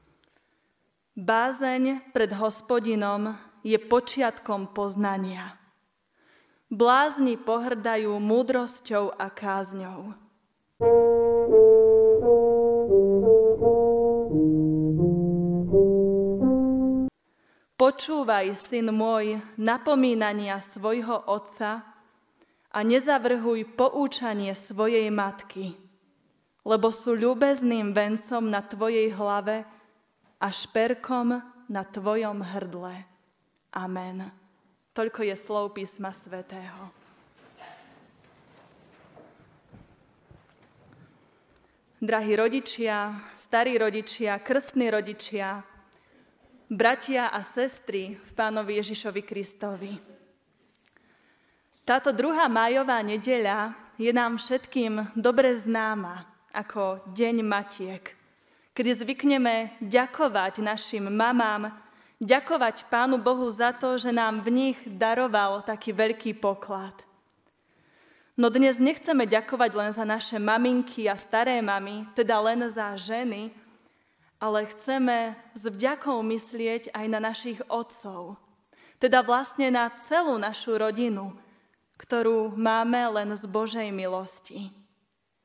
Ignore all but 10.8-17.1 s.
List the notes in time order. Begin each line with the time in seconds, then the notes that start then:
10.80 A#3
11.50 A3
12.21 A#3
12.88 G3
13.22 A3
13.61 A#3
14.30 D#3
14.97 F3
15.71 G3
16.40 C4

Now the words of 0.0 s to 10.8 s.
Bázeň pred hospodinom je počiatkom poznania. Blázni pohrdajú múdrosťou a kázňou.